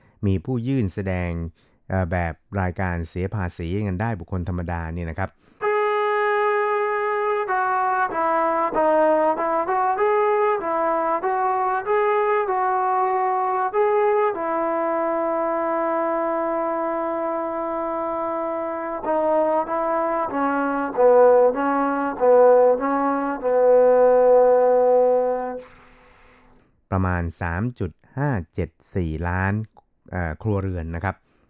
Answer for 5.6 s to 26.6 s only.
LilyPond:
\new Staff \with { instrumentName = "trombone" } { \time 4/4 \tempo 4 = 96 gis'2. fis'4 | e'4 dis'4 e'8 fis'8 gis'4 | e'4 fis'4 gis'4 fis'4~ | fis'4 gis'4 e'2~ |
e'1~ | e'4. dis'4 e'4 cis'8~ | cis'8 b4 cis'4 b4 cis'8~ | cis'8 b2.~ b8 | }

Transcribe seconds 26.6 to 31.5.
ประมาณ 3.574 ล้าน ครัวเรือนนะครับ